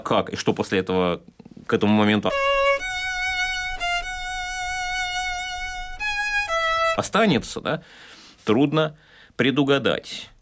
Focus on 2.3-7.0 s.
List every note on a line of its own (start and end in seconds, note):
2.30 2.79 C#5
2.79 3.77 F#5
3.79 4.02 F5
4.02 5.99 F#5
5.99 6.47 G#5
6.47 6.97 E5